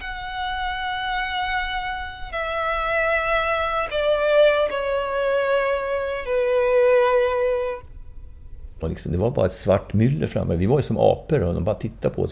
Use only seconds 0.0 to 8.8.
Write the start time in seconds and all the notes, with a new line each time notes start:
0.00 F#5
2.32 E5
3.91 D5
4.70 C#5
6.25 B4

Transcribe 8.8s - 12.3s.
Och liksom, det var bara ett svart myller framme. Vi var ju som apor och de bara tittade på oss.